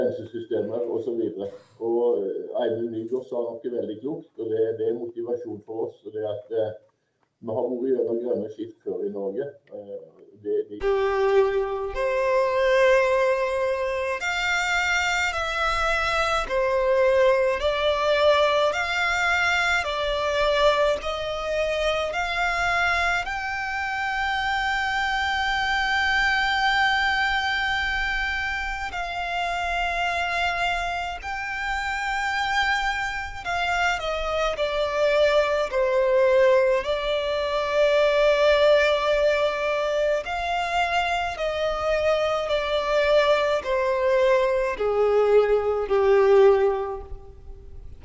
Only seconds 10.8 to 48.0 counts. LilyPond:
\new Staff \with { instrumentName = "violin" } { \time 4/4 \tempo 4 = 53 g'4 c''2 f''4 | e''4 c''4 d''4 f''4 | d''4 dis''4 f''4 g''4~ | g''1 |
f''2 g''2 | f''8 dis''8 d''4 c''4 d''4~ | d''2 f''4 dis''4 | d''4 c''4 gis'4 g'4 | }